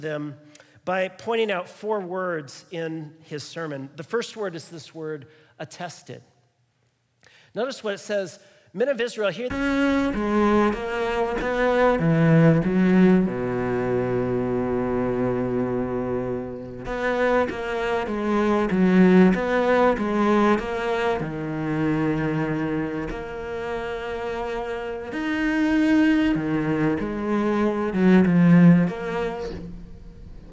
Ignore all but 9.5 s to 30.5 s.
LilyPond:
\new Staff \with { instrumentName = "cello" } { \time 4/4 \tempo 4 = 96 cis'4 gis4 ais4 b4 | e4 fis4 b,2~ | b,2.~ b,8. b16~ | b8. ais4 gis4 fis4 b16~ |
b8. gis4 ais4 dis4~ dis16~ | dis4.~ dis16 ais2~ ais16~ | ais4 dis'2 dis4 | gis4. fis8 f4 ais4 | }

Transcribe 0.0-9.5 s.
them by pointing out four words in his sermon. The first word is this word, attested. Notice what it says Men of Israel, hear